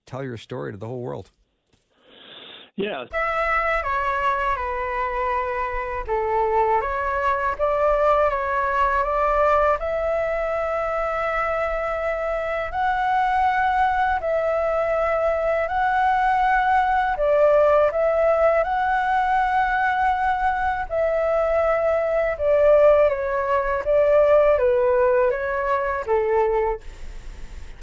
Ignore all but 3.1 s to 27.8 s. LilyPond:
\new Staff \with { instrumentName = "flute" } { \time 4/4 \tempo 4 = 81 e''4 cis''4 b'2 | a'4 cis''4 d''4 cis''4 | d''4 e''2.~ | e''4 fis''2 e''4~ |
e''4 fis''2 d''4 | e''4 fis''2. | e''2 d''4 cis''4 | d''4 b'4 cis''4 a'4 | }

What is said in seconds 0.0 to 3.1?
tell your story to the whole world. Yeah.